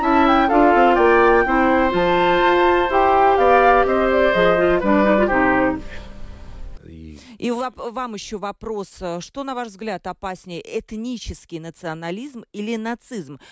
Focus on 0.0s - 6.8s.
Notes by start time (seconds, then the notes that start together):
0.00 C#4 E4 E5 A5
0.27 G5
0.48 D4 F4 A4 F5
0.74 C4
0.95 A#3 D5 G5
1.45 C4 E4 C5
1.89 F3 F4 A5
2.41 F4
2.89 E4 G4 G5
3.36 B3 D5 F5
3.85 C4 C5 D#5
4.11 D5
4.33 F3 G#4 D#5
4.57 F4
4.79 G3 D4 B4 D5
5.03 D#4
5.17 F4
5.26 C3 D#4 G4 C5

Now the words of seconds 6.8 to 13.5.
И, и вам еще вопрос. Что, на ваш взгляд, опаснее, этнический национализм или нацизм?